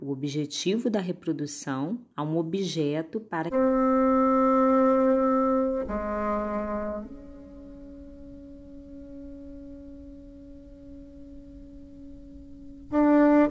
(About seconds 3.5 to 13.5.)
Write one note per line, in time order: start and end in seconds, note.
3.50 5.85 C4
5.87 7.04 G#3
7.04 12.90 C#4
12.90 13.49 D4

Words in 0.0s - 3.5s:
o objetivo da reprodução a um objeto para